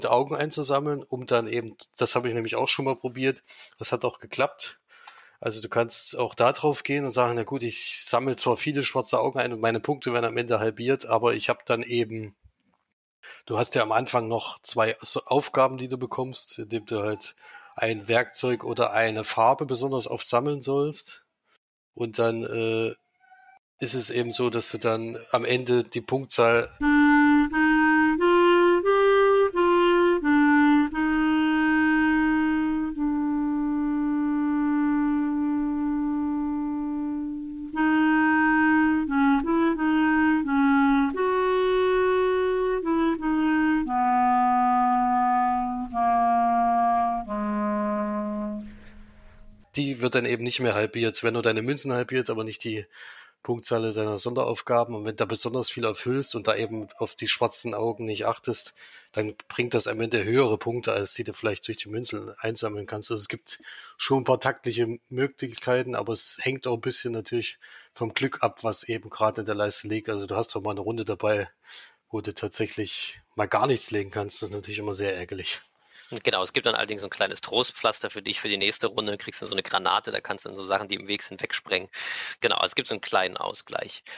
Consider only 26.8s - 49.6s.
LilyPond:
\new Staff \with { instrumentName = "clarinet" } { \time 4/4 \tempo 4 = 88 d'4 dis'4 f'4 g'4 | f'4 d'4 dis'2~ | dis'4 d'2.~ | d'1 |
dis'2 cis'8 e'8 dis'4 | cis'4 fis'2~ fis'8 e'8 | dis'4 b2. | ais2 gis2 | }